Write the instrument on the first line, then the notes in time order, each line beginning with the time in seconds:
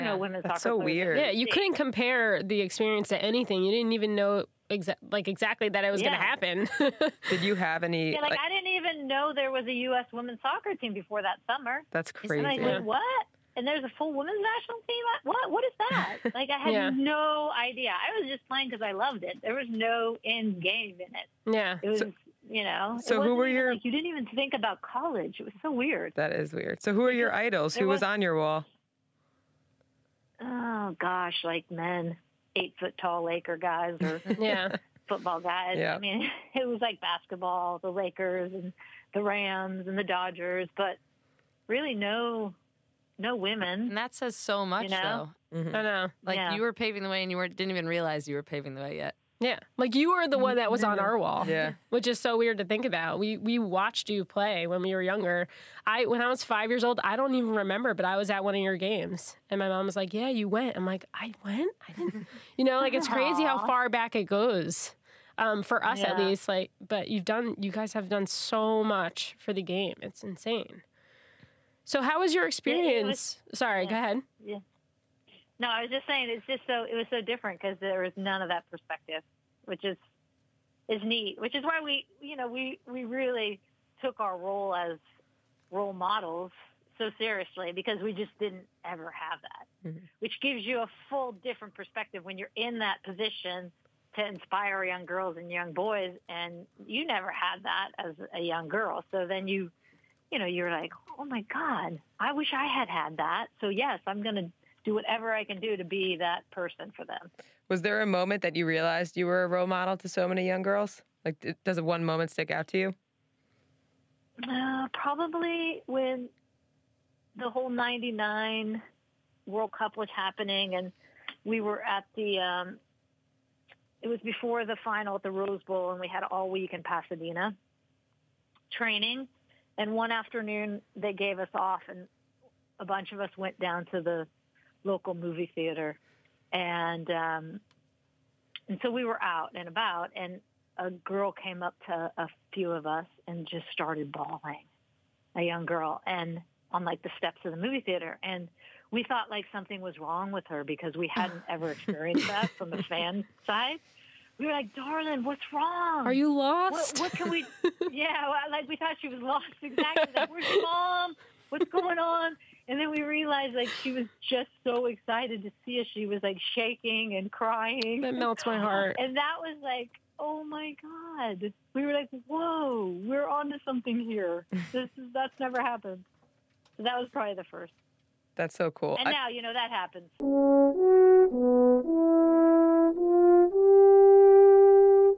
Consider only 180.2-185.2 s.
horn
180.20 C#4
180.74 F#4
181.31 B3
181.84 E4
182.95 F4
183.51 G4